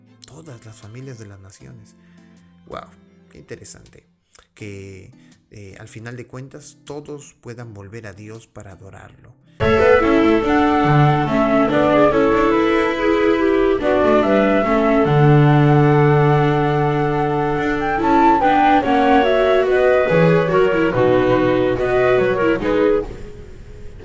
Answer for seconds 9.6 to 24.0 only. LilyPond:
<<
  \new Staff \with { instrumentName = "flute" } { \time 4/4 \tempo 4 = 143 e''2 fis''2 | e''4 d''4 cis''4 b'4~ | b'2 d''4 e''4~ | e''4 fis''2.~ |
fis''2.~ fis''8 g''8 | a''4 g''4 fis''4 e''4 | dis''4 cis''2 b'4~ | b'4 dis''4 cis''4 b'4 | }
  \new Staff \with { instrumentName = "clarinet" } { \time 4/4 cis''8 b'8 a'2.~ | a'4. gis'8 a'2 | gis'4 g'4 fis'4 b'4 | a'1~ |
a'1~ | a'4 b'4 cis''2 | b'2 ais'4 fis'4~ | fis'4 b'4. ais'8 gis'4 | }
  \new Staff \with { instrumentName = "viola" } { \time 4/4 a'4 e'4 d'2 | cis'4 d'4 e'2~ | e'2 d'2 | cis'4 d'2.~ |
d'1 | e'4 d'4 cis'4 fis'4~ | fis'4 gis'4 fis'8 e'8 dis'4~ | dis'4 fis'4. e'8 dis'4 | }
  \new Staff \with { instrumentName = "double bass" } { \time 4/4 a8 b8 cis'8 a8 d'4 d4 | a4 b4 cis'8 d'8 e'4~ | e'2 b8 a8 g4 | a4 d2.~ |
d2. d'4 | cis'4 b4 ais2 | b4 e4 fis4 b,4~ | b,4 b4 fis4 gis4 | }
>>